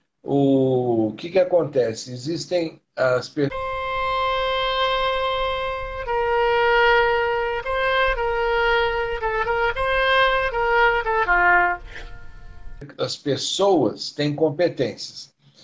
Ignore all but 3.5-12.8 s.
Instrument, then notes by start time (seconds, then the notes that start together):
oboe
3.50 C5
6.06 A#4
7.64 C5
8.16 A#4
9.21 A4
9.45 A#4
9.75 C5
10.51 A#4
11.04 A4
11.26 F4